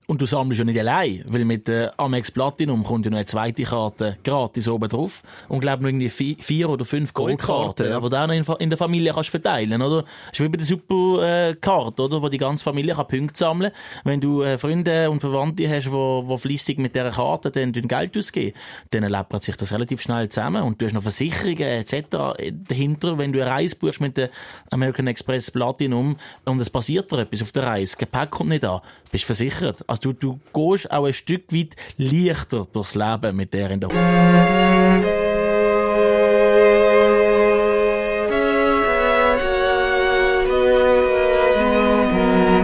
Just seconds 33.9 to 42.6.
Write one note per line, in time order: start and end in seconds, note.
33.90 34.47 F3
33.90 39.35 G#4
33.90 35.00 C#5
33.90 35.03 F5
34.47 35.02 F#3
35.00 38.29 G#3
35.00 38.28 C5
35.00 38.30 D#5
38.29 38.83 C#4
38.29 40.44 C#5
38.29 39.36 E5
38.85 39.40 B3
39.36 40.49 A#3
39.36 41.57 F#4
39.36 40.45 F#5
40.44 41.04 B3
40.44 42.08 B4
40.44 42.64 D#5
41.04 41.54 A#3
41.54 42.08 G#3
41.54 42.64 B3
42.12 42.64 F#3
42.12 42.64 A#4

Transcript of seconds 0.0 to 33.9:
Und du sammelst ja nicht allein, weil mit der Amex Platinum kommt ja noch eine zweite Karte gratis oben drauf. Und glaub noch irgendwie vi- vier oder fünf Goldkarten, Goldkarten, ja. die du auch noch in, der Familie kannst verteilen, oder? Das ist wie bei der Superkarte, oder? Wo die ganze Familie kann Punkte sammeln Wenn du äh, Freunde und Verwandte hast, die wo, wo flüssig mit dieser Karte dann dein Geld ausgeben, dann läppert sich das relativ schnell zusammen. Und du hast noch Versicherungen etc. dahinter, wenn du eine Reise buchst mit der American Express Platinum und es passiert dir etwas auf der Reise, das Gepäck kommt nicht an, bist versichert. Also du, du gehst auch ein Stück weit leichter durchs Leben mit der in der